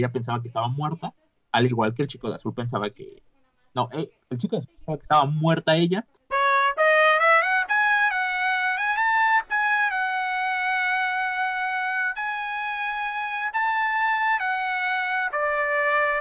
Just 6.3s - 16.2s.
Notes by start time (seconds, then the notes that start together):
6.31 C#5
6.77 D#5
7.19 E5
7.42 F#5
7.68 G#5
8.10 F#5
8.77 G#5
8.96 A5
9.49 G#5
9.90 F#5
12.15 G#5
13.53 A5
14.39 F#5
15.32 D5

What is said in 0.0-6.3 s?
ella pensaba que estaba muerta, al igual que el chico de azul pensaba que... No, el chico de azul pensaba que estaba muerta ella